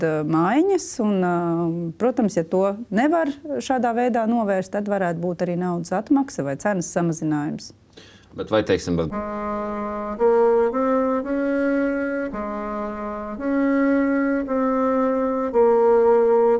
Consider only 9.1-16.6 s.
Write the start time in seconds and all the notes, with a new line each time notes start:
9.10 G#3
10.18 A#3
10.71 C4
11.23 C#4
12.32 G#3
13.37 C#4
14.46 C4
15.52 A#3